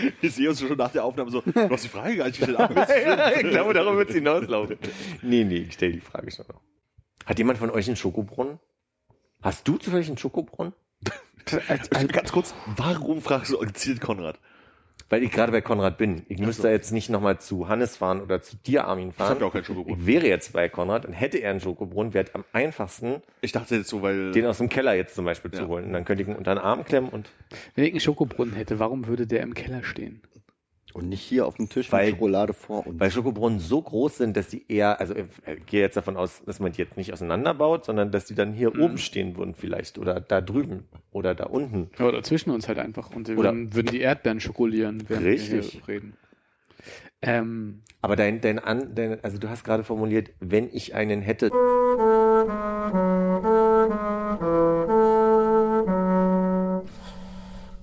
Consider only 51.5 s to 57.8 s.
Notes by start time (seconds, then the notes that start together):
51.50 B3
51.96 A3
52.46 G#3
52.91 F#3
53.42 A3
53.88 G#3
54.39 E3
54.86 A3
55.86 F#3